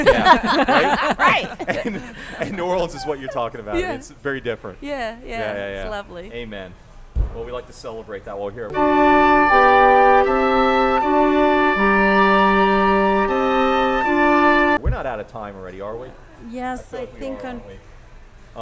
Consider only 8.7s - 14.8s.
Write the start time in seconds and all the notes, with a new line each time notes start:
8.70 D4 F#4 D5 A5
9.48 B3 G4 G5
10.24 C4 E5 A5
11.01 D4 F#4 D5
11.75 G3 G4 A#5
13.27 C4 D#5 A5
14.03 D4 F4 D5